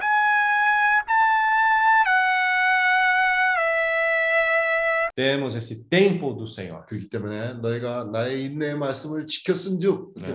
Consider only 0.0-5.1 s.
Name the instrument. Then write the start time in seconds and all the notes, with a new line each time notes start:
trumpet
0.00 G#5
1.07 A5
2.05 F#5
3.56 E5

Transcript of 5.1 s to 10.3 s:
Temos esse tempo do Senhor. 그렇기 때문에 너희가 나의 인내의 말씀을 지켰은즉 이렇게 네.